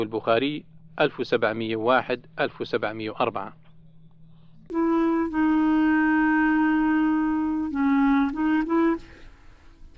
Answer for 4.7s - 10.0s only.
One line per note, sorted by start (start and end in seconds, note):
4.70 5.30 E4
5.30 7.70 D#4
7.70 8.31 C#4
8.32 8.63 D#4
8.65 8.96 E4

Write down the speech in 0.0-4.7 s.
البخاري 1701 1704